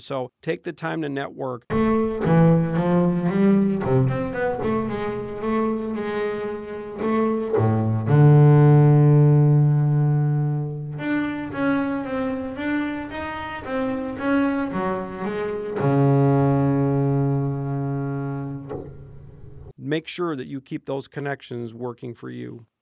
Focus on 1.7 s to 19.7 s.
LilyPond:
\new Staff \with { instrumentName = "double bass" } { \time 4/4 \tempo 4 = 113 a4 e4 f4 g4 | c8 c'8 b8 a8 gis4 a4 | gis2 a4 a,4 | d1~ |
d4. d'4 cis'4 c'8~ | c'8 d'4 dis'4 c'4 cis'8~ | cis'8 fis4 gis4 cis4.~ | cis1 | }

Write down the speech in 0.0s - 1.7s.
So take the time to network.